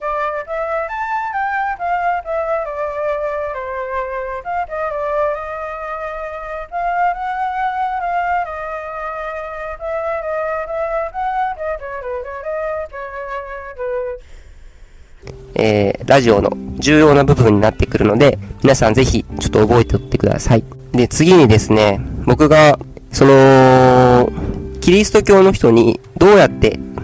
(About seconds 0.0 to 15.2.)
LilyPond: \new Staff \with { instrumentName = "flute" } { \time 4/4 \tempo 4 = 135 d''4 e''4 a''4 g''4 | f''4 e''4 d''2 | c''2 f''8 dis''8 d''4 | dis''2. f''4 |
fis''2 f''4 dis''4~ | dis''2 e''4 dis''4 | e''4 fis''4 dis''8 cis''8 b'8 cis''8 | dis''4 cis''2 b'4 | }